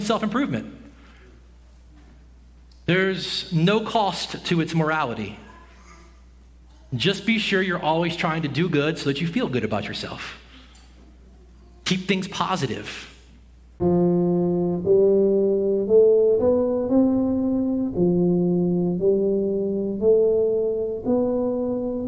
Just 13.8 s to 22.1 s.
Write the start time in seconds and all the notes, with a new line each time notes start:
13.80 F3
14.84 G3
15.87 A3
16.39 B3
16.89 C4
17.96 F3
18.99 G3
20.00 A3
21.05 B3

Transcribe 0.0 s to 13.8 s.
self improvement. There's no cost to its morality. Just be sure you're always trying to do good so that you feel good about yourself. Keep things positive.